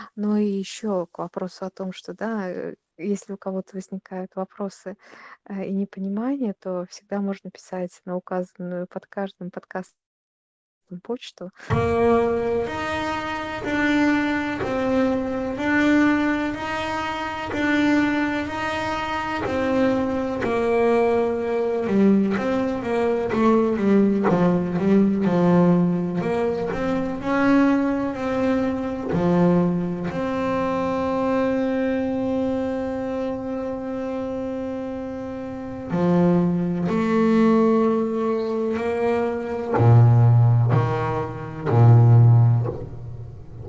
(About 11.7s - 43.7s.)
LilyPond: \new Staff \with { instrumentName = "double bass" } { \time 4/4 \tempo 4 = 62 ais4 dis'4 d'4 c'4 | d'4 dis'4 d'4 dis'4 | c'4 ais4. g8 c'8 ais8 | a8 g8 f8 g8 f4 ais8 c'8 |
cis'4 c'4 f4 c'4~ | c'1~ | c'4 f4 a2 | ais4 ais,4 dis4 ais,4 | }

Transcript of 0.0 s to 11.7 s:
Ну и еще к вопросу о том, что, да, э, если у кого-то возникают вопросы э, и непонимание, то всегда можно писать на указанную под каждым подкастом почту